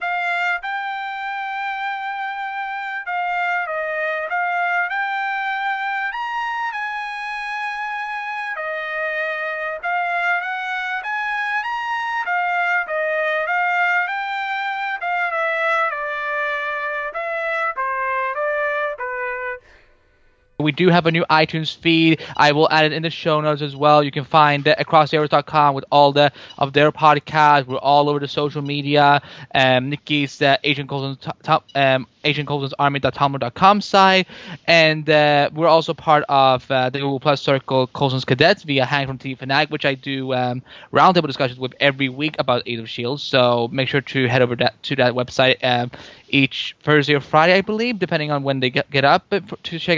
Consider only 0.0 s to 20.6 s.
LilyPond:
\new Staff \with { instrumentName = "trumpet" } { \time 4/4 \tempo 4 = 98 f''4 g''2.~ | g''4 f''4 dis''4 f''4 | g''2 ais''4 gis''4~ | gis''2 dis''2 |
f''4 fis''4 gis''4 ais''4 | f''4 dis''4 f''4 g''4~ | g''8 f''8 e''4 d''2 | e''4 c''4 d''4 b'4 | }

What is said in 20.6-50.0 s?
We do have a new iTunes feed. I will add it in the show notes as well. You can find it acrossthehours.com with all the of their podcasts. We're all over the social media. Um, Nicki's uh, Agent Coulson's top, um, Agent Coulson's Army.tumblr.com site, and uh, we're also part of uh, the Google Plus Circle Coulson's Cadets via Hang from TV Fanatic, which I do um, roundtable discussions with every week about Age of Shields. So make sure to head over that, to that website um, each Thursday or Friday, I believe, depending on when they get, get up to check